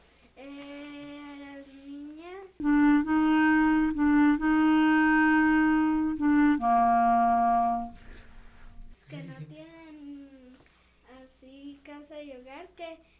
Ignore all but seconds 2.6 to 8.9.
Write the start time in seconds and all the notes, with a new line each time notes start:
2.60 D4
3.03 D#4
3.93 D4
4.38 D#4
6.16 D4
6.58 A#3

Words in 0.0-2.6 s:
Eh, a las niñas